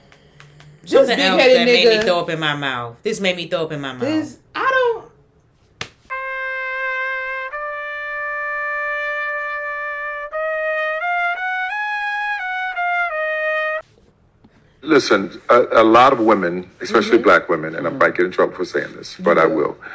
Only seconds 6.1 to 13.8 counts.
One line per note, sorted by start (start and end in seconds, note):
6.10 7.50 C5
7.51 10.30 D5
10.31 11.00 D#5
11.00 11.35 F5
11.35 11.69 F#5
11.69 12.39 G#5
12.39 12.74 F#5
12.75 13.10 F5
13.10 13.79 D#5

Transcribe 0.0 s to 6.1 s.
just Something else big-headed that made me throw up in my mouth. This made me throw up in my mouth. this i don't